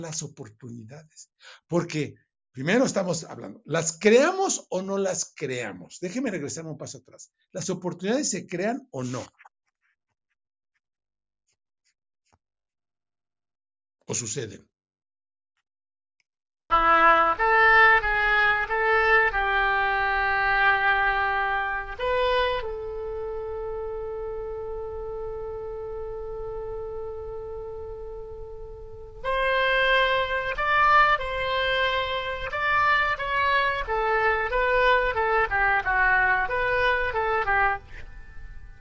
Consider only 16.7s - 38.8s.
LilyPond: \new Staff \with { instrumentName = "oboe" } { \time 4/4 \tempo 4 = 91 e'4 a'4 gis'4 a'4 | g'1 | b'4 a'2.~ | a'1~ |
a'2. c''4~ | c''4 d''4 c''2 | d''4 cis''4 a'4 b'4 | a'8 g'8 fis'4 b'4 a'8 g'8 | }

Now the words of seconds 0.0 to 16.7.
las oportunidades? Porque primero estamos hablando, ¿las creamos o no las creamos? Déjeme regresar un paso atrás. ¿Las oportunidades se crean o no? ¿O suceden?